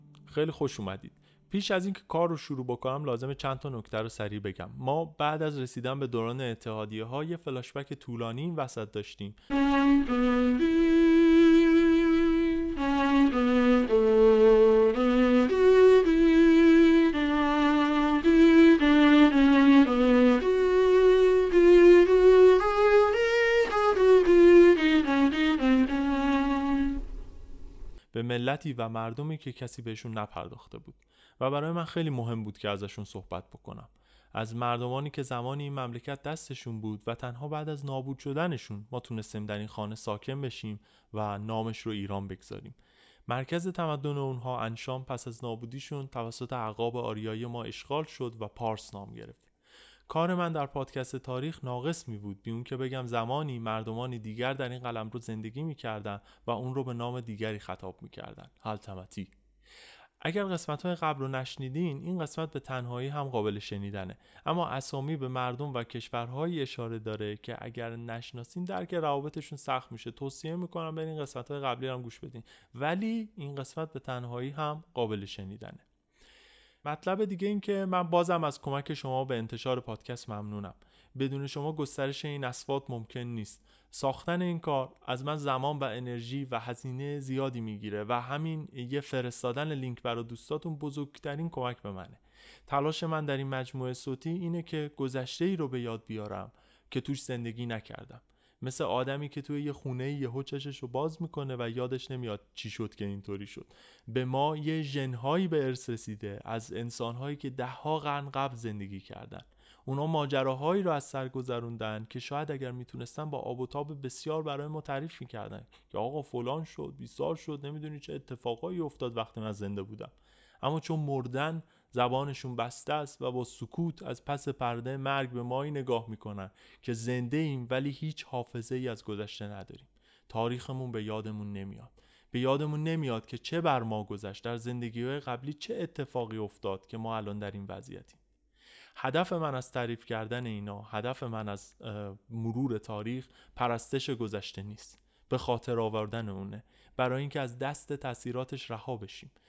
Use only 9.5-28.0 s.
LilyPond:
\new Staff \with { instrumentName = "viola" } { \time 4/4 \tempo 4 = 110 cis'4 b4 e'2~ | e'2 cis'4 b4 | a2 b4 fis'4 | e'2 d'2 |
e'4 d'4 cis'4 b4 | fis'2 f'4 fis'4 | gis'4 ais'4 gis'8 fis'8 f'4 | dis'8 cis'8 dis'8 c'8 cis'2 | }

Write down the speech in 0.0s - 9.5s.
خیلی خوش اومدید. پیش از اینکه کار رو شروع بکنم لازم چند تا نکته رو سریع بگم. ما بعد از رسیدن به دوران اتحادیه ها یه فلاشبک طولانی این وسط داشتیم.